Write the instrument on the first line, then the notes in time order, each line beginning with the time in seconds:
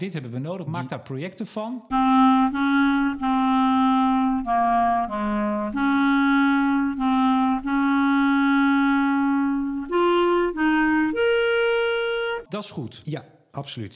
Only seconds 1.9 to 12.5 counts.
clarinet
1.90 C4
2.51 C#4
3.19 C4
4.44 A#3
5.07 G#3
5.73 C#4
6.96 C4
7.63 C#4
9.89 F4
10.53 D#4
11.13 A#4